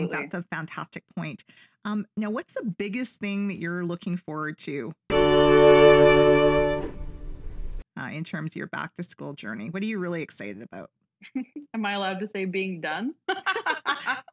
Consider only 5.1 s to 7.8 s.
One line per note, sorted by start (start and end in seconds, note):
5.10 6.80 D3
5.10 6.82 F#4
5.10 6.80 A4
5.10 6.80 D5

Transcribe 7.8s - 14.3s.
uh, in terms of your back to school journey? What are you really excited about? Am I allowed to say being done?